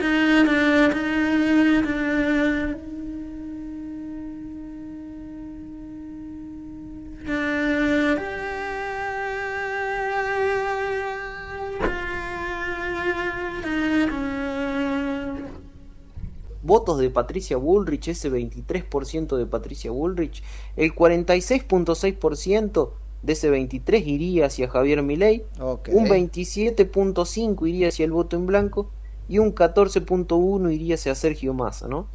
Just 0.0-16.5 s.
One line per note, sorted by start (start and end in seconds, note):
0.00 0.45 D#4
0.46 0.91 D4
0.92 1.83 D#4
1.84 2.73 D4
2.73 7.27 D#4
7.27 8.16 D4
8.16 11.80 G4
11.86 13.63 F4
13.63 14.09 D#4
14.10 15.46 C#4